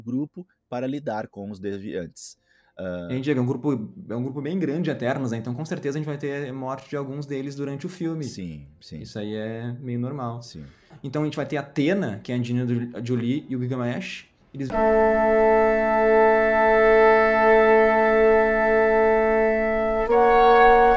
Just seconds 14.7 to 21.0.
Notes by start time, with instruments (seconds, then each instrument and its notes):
14.70 bassoon A3, clarinet C#4, oboe A4, flute E5
20.06 bassoon A#3, oboe C#5, flute F#5